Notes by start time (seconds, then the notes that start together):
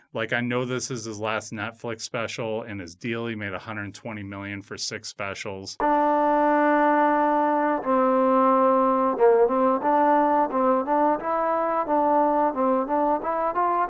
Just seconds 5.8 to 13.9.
5.80 D4
7.83 C4
9.17 A#3
9.47 C4
9.82 D4
10.51 C4
10.85 D4
11.19 E4
11.86 D4
12.53 C4
12.87 D4
13.22 E4
13.54 F4